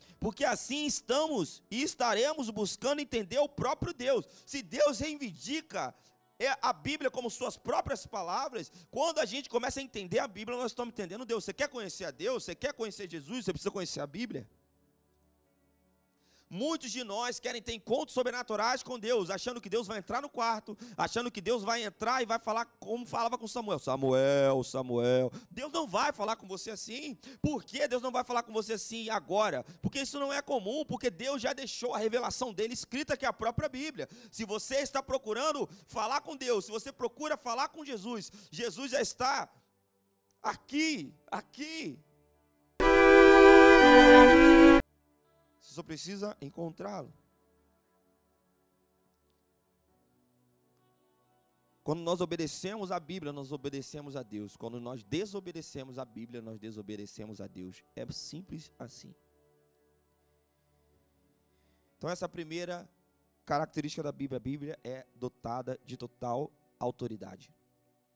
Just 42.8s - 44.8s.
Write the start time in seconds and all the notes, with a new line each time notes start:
42.80 E4 G4 B4 G5
43.80 B3 D4
44.29 C#4 E4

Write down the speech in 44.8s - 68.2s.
Você só precisa encontrá-lo. Quando nós obedecemos a Bíblia, nós obedecemos a Deus. Quando nós desobedecemos a Bíblia, nós desobedecemos a Deus. É simples assim. Então, essa primeira característica da Bíblia, a Bíblia é dotada de total autoridade.